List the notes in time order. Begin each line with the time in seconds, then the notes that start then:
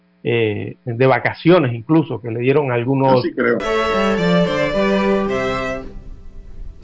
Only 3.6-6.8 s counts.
3.60 A3 A4 C#5 E5
3.93 G3
4.17 F3 D5
4.45 D3 C5
4.73 G3 G4 B4
5.26 C3 C5 E5